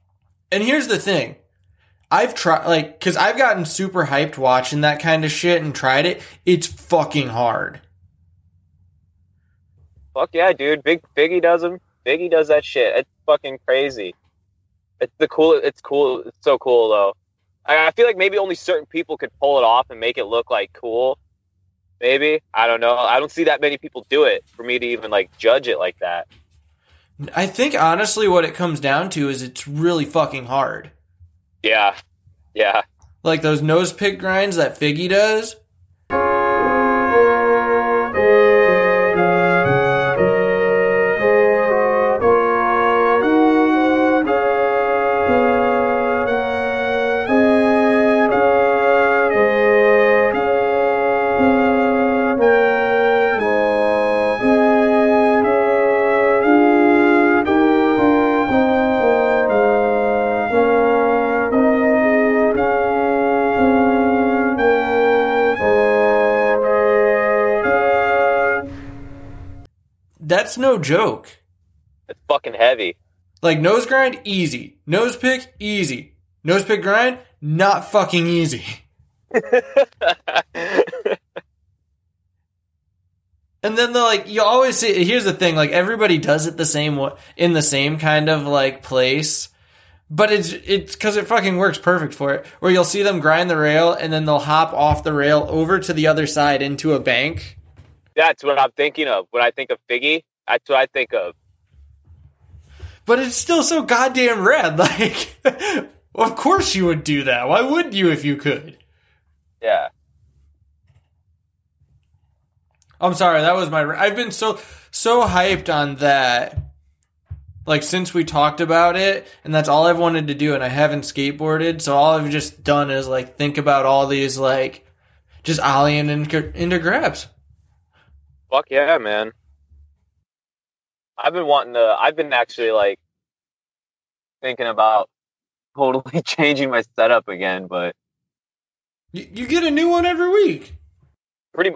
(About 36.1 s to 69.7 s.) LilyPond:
<<
  \new Staff \with { instrumentName = "trumpet" } { \time 4/4 \tempo 4 = 59 cis''2 dis''4 f''8 fis''8 | dis''2 cis''4 fis''4 | f''2 fis''4 gis''4 | f''4 dis''4 f''2 |
g''4 gis''2 e''4 | f''4 g''2 f''4~ | f''4 dis''4 f''2 | g''4 gis''4 dis''4 f''4 | }
  \new Staff \with { instrumentName = "horn" } { \time 4/4 gis'4 ais'4 c''4 cis''4~ | cis''4 c''4 ais'4. c''8 | cis''2. dis''4 | cis''4 c''4 cis''2~ |
cis''4 c''4 dis''4 cis''4 | f'4 ais'4 c''2 | ais'4. gis'2~ gis'8 | ais'4 c''2 cis''4 | }
  \new Staff \with { instrumentName = "trombone" } { \time 4/4 f'2 gis'2 | ais'4 gis'8 fis'8 f'4 fis'4 | gis'2 ais'4 gis'4~ | gis'1 |
ais'4 dis'4 gis'2~ | gis'4 g'8 f'8 dis'2 | cis'4 dis'4 cis'2~ | cis'4 dis'4 gis'2 | }
  \new Staff \with { instrumentName = "tuba" } { \time 4/4 cis'8 c'8 ais4 gis8 fis8 f8 cis8 | fis4 gis4 ais4 dis'4 | cis'4 b4 ais4 c'4 | cis'4 gis4 cis'4 c'4 |
ais4 gis4 c'4 cis'4 | d'4 dis'8 d'8 c'8 ais8 gis4 | ais4 c'4 cis'4 c'4 | ais4 gis2 cis'4 | }
>>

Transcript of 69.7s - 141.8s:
That's no joke. it's fucking heavy. Like nose grind, easy. Nose pick, easy. Nose pick grind, not fucking easy. And then the like you always see here's the thing, like everybody does it the same way in the same kind of like place. But it's it's cause it fucking works perfect for it. Where you'll see them grind the rail and then they'll hop off the rail over to the other side into a bank. That's what I'm thinking of when I think of Figgy. That's what I think of. But it's still so goddamn rad. Like of course you would do that. Why wouldn't you if you could? Yeah. I'm sorry, that was my. I've been so so hyped on that. Like since we talked about it, and that's all I've wanted to do, and I haven't skateboarded, so all I've just done is like think about all these like just ollieing into, into grabs. Fuck yeah, man. I've been wanting to. I've been actually like thinking about totally changing my setup again, but You, you get a new one every week. pretty.